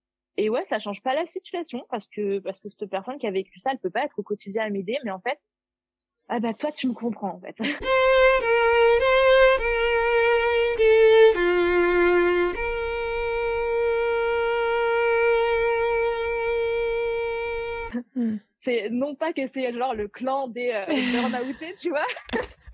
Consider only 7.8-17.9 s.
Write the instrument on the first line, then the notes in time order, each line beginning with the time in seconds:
violin
7.84 C5
8.40 A#4
8.99 C5
9.58 A#4
10.77 A4
11.35 F4
12.55 A#4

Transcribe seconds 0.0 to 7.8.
et ouais ça change pas la situation parce que parce que cette personne qui a vécu ça elle peut pas être au quotidien à m'aider mais en fait ah bah toi tu me comprends en fait